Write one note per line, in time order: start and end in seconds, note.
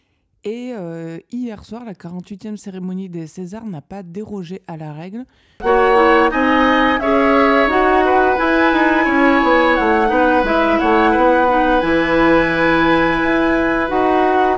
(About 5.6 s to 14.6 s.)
5.60 6.32 A#3
5.60 5.95 F#4
5.60 6.31 C#5
5.60 6.29 F#5
5.95 6.29 E4
6.29 6.99 C4
6.29 6.98 D#4
6.29 7.00 D#5
6.29 6.99 G#5
6.99 7.66 C#4
6.99 7.69 G#4
6.99 8.05 C#5
6.99 7.68 E5
7.66 8.35 D#4
7.66 8.36 F#4
7.66 8.37 F#5
8.05 9.04 B4
8.36 10.07 E4
8.36 8.72 E4
8.36 9.75 G#5
8.72 9.06 D#4
9.04 9.41 C#4
9.04 10.08 C#5
9.43 9.77 B3
9.75 10.10 A3
9.75 10.44 F#5
10.07 10.43 B3
10.07 10.41 D#4
10.07 10.78 B4
10.43 10.77 G#3
10.43 11.47 E4
10.43 10.79 E5
10.79 11.16 A3
10.79 11.11 C#5
10.79 11.80 F#5
11.11 11.82 B3
11.11 14.56 B4
11.48 11.81 D#4
11.80 13.20 E3
11.80 13.87 E4
11.80 13.87 G#5
13.22 13.90 E4
13.87 14.57 D#4
13.87 14.56 F#4
13.87 14.57 F#5